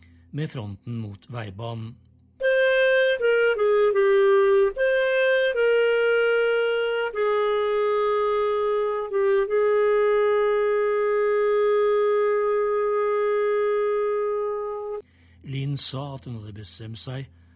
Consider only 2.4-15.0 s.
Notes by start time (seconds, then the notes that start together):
2.40 C5
3.19 A#4
3.56 G#4
3.93 G4
4.75 C5
5.54 A#4
7.13 G#4
9.10 G4
9.47 G#4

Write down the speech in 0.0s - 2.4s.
med fronten mot veibanen.